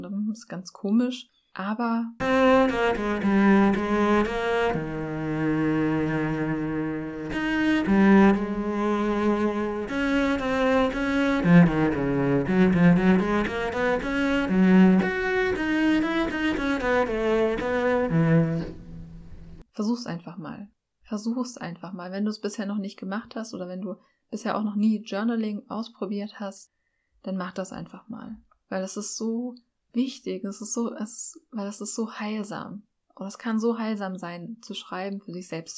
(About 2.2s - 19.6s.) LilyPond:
\new Staff \with { instrumentName = "cello" } { \time 4/4 \tempo 4 = 117 c'4 ais8 gis8 g4 gis4 | ais4 dis2.~ | dis2 dis'4 g4 | gis2. cis'4 |
c'4 cis'4 f8 dis8 cis4 | fis8 f8 fis8 gis8 ais8 b8 cis'4 | fis4 fis'4 dis'4 e'8 dis'8 | cis'8 b8 a4 b4 e4 | }